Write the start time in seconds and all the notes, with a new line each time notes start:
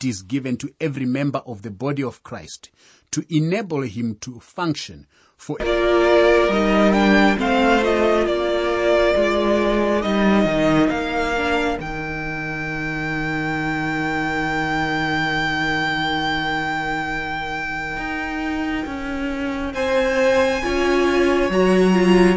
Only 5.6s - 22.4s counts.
5.60 A#3 F4 A#4 D5
6.48 G3 D#4 D#5
6.92 D4 G5
7.37 A3 C4 C5 F5
7.82 F4 D#5
8.23 A#3 A#4 D5
9.15 G#3
10.01 G3 D#4 D#5
10.45 D#3
10.89 A#3 F5
11.37 D4
11.79 D#3 D#4 G5
17.97 D#4
18.85 C#4
19.73 C4 C5 G#5
20.62 C#4 F4 C#5
21.50 F#3 F#4 A#5
21.93 F4